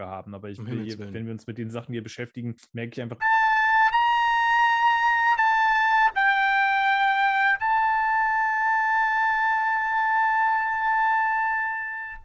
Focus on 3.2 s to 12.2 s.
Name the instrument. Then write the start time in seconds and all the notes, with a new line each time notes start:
trumpet
3.20 A5
3.91 A#5
5.36 A5
6.15 G5
7.59 A5